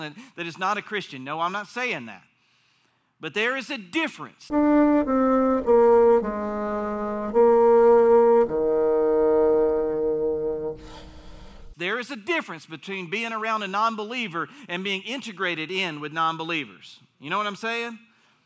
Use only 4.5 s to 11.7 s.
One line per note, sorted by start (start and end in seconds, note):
4.50 5.05 D4
5.05 5.61 C4
5.65 6.21 A#3
6.21 7.33 G#3
7.33 8.46 A#3
8.47 10.74 D#3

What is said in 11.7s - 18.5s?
There is a difference between being around a non believer and being integrated in with non believers. You know what I'm saying?